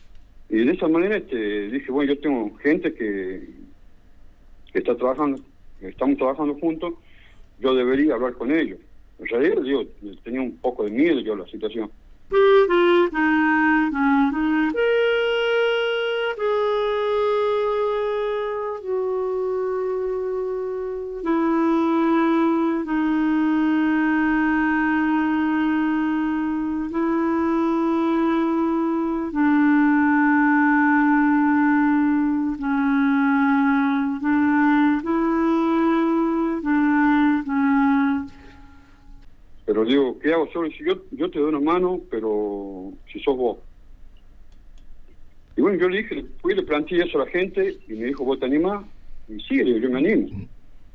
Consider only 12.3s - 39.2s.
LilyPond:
\new Staff \with { instrumentName = "clarinet" } { \time 4/4 \tempo 4 = 74 g'8 f'8 dis'4 cis'8 dis'8 ais'4~ | ais'4 gis'2. | fis'2. e'4~ | e'4 dis'2.~ |
dis'2 e'2~ | e'4 d'2.~ | d'4 cis'2 d'4 | e'2 d'4 cis'4 | }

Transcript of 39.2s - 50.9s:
Pero digo, ¿qué hago solo? Yo, yo te doy una mano, pero si sos vos. Y bueno, yo le dije, fui le planteé eso a la gente y me dijo, ¿vos te animás? Y sí, le digo, yo me animo.